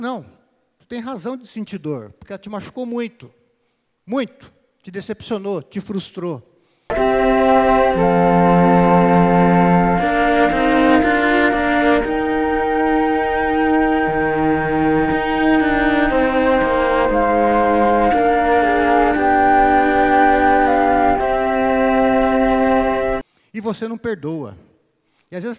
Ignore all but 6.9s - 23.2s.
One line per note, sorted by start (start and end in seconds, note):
6.90 10.00 C4
6.90 7.97 G4
6.90 7.92 E5
6.97 7.94 C4
7.94 9.98 F3
7.94 9.99 A4
7.94 12.02 F5
9.98 10.49 A#3
9.98 10.51 D4
9.98 16.09 A#4
10.51 11.01 C4
10.51 11.02 D#4
11.02 11.52 D4
11.02 11.51 F4
11.51 12.03 A#3
11.51 12.02 D4
12.02 14.07 D#4
12.02 18.12 D#4
12.02 17.11 G5
14.07 15.09 D#3
15.11 15.60 D#4
15.60 16.10 D4
16.10 16.61 C4
16.10 18.13 C5
16.62 17.09 A#3
17.09 18.11 G#3
17.09 19.14 F5
18.12 19.15 A#3
18.12 21.17 D4
18.12 18.62 A#4
18.62 19.13 G#4
19.14 21.19 B3
19.14 23.21 G4
19.14 20.66 G5
20.66 21.17 F5
21.18 23.21 C4
21.18 23.21 E5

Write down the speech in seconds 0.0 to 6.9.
não. Tu tem razão de sentir dor, porque ela te machucou muito. Muito. Te decepcionou, te frustrou.